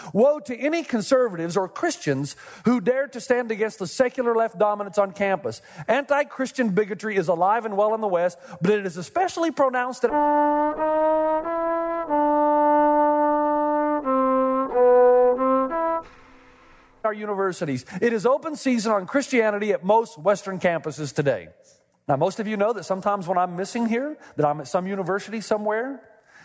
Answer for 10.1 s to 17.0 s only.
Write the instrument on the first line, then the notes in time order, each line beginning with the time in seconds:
trombone
10.10 D4
10.77 D#4
11.43 E4
12.07 D4
14.02 C4
14.72 B3
15.36 C4
15.69 E4